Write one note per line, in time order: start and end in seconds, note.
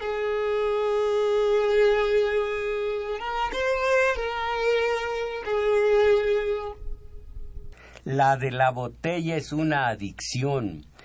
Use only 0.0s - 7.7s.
0.00 3.19 G#4
3.19 3.51 A#4
3.53 4.15 C5
4.15 5.43 A#4
5.45 6.72 G#4